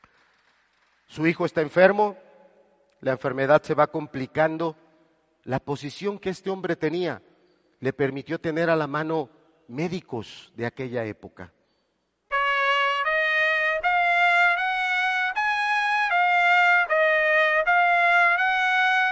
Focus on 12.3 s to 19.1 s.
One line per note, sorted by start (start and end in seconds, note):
12.31 13.04 C#5
13.04 13.80 D#5
13.83 14.56 F5
14.56 15.32 F#5
15.35 16.10 G#5
16.10 16.86 F5
16.88 17.64 D#5
17.66 18.37 F5
18.37 19.12 F#5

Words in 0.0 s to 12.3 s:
Su hijo está enfermo, la enfermedad se va complicando, la posición que este hombre tenía le permitió tener a la mano médicos de aquella época,